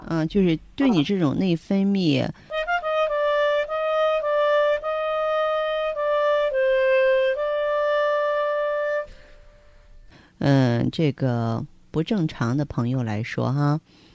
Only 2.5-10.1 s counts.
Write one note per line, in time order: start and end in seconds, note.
2.50 2.64 D#5
2.66 2.80 F5
2.81 3.08 D#5
3.08 3.65 D5
3.67 4.21 D#5
4.21 4.78 D5
4.81 5.94 D#5
5.94 6.51 D5
6.51 7.35 C5
7.35 9.07 D5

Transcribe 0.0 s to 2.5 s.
嗯，就是对你这种内分泌，